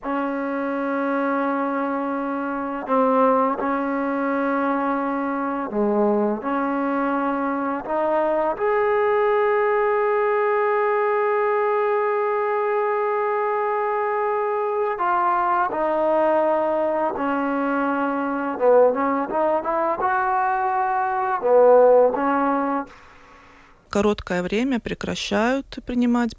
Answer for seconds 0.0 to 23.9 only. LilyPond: \new Staff \with { instrumentName = "trombone" } { \time 4/4 \tempo 4 = 84 cis'1 | c'4 cis'2. | gis4 cis'2 dis'4 | gis'1~ |
gis'1~ | gis'4 f'4 dis'2 | cis'2 b8 cis'8 dis'8 e'8 | fis'2 b4 cis'4 | }